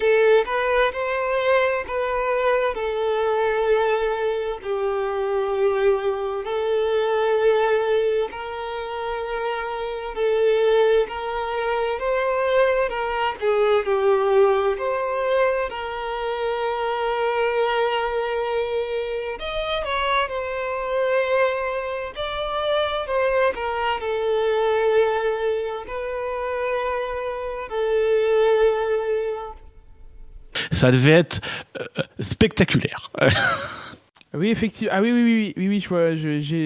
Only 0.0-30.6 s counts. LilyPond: \new Staff \with { instrumentName = "violin" } { \time 4/4 \tempo 4 = 65 a'8 b'8 c''4 b'4 a'4~ | a'4 g'2 a'4~ | a'4 ais'2 a'4 | ais'4 c''4 ais'8 gis'8 g'4 |
c''4 ais'2.~ | ais'4 dis''8 cis''8 c''2 | d''4 c''8 ais'8 a'2 | b'2 a'2 | }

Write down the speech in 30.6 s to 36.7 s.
ça devait être euh, spectaculaire. Oui, effectivement. Ah oui, oui, oui, oui, oui, je vois, j'ai